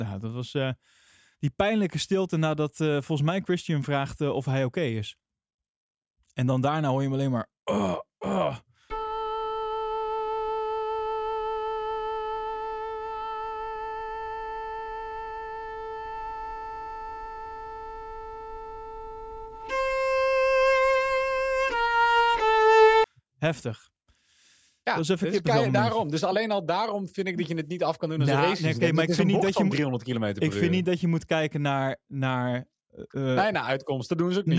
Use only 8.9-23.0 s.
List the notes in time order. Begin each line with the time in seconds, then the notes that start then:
8.90 A4
19.69 C5
21.70 A#4
22.39 A4